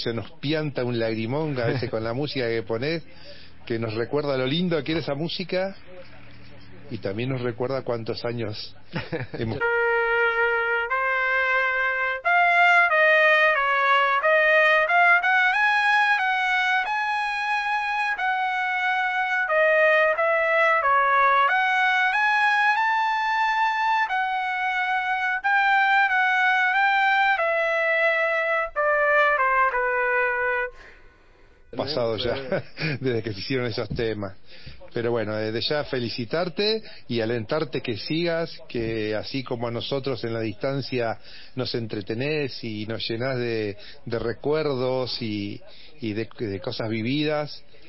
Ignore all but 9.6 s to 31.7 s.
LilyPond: \new Staff \with { instrumentName = "trumpet" } { \time 4/4 \tempo 4 = 91 ais'2 c''2 | f''4 dis''4 cis''4 dis''4 | f''8 fis''8 gis''4 fis''4 gis''4~ | gis''4 fis''2 dis''4 |
e''4 cis''4 fis''4 gis''4 | a''2 fis''2 | g''4 fis''4 g''4 e''4~ | e''4 d''4 c''8 b'4. | }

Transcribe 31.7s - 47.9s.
pasado ya desde que se hicieron esos temas. Pero bueno, desde ya felicitarte y alentarte que sigas, que así como a nosotros en la distancia nos entretenés y nos llenás de, de recuerdos y, y de, de cosas vividas